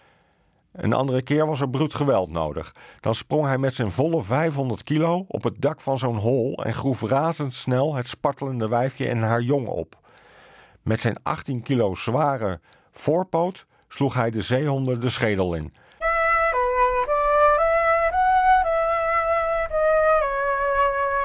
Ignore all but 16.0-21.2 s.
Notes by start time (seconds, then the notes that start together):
16.00 E5
16.52 B4
17.06 D5
17.58 E5
18.11 F#5
18.63 E5
19.70 D#5
20.21 C#5